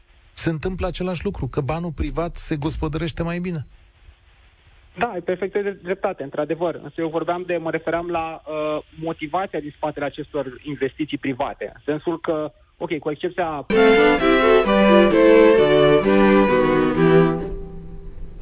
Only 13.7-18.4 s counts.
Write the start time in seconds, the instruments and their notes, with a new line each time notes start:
13.70 cello A3, viola C4, violin A4 F5
13.95 cello B3, viola D4
14.19 cello C4, viola E4, violin G4 E5
14.40 viola F#4, violin A4
14.64 cello G3, viola G4, violin B4 D5
14.89 viola F4
15.10 cello A3, viola E4, violin A4 C5
15.54 cello D3, viola F#4, violin D5
16.01 cello G3, viola D4, violin G4 B4
16.48 cello D#3, viola B3, violin F#4
16.94 cello E3, violin E4 G4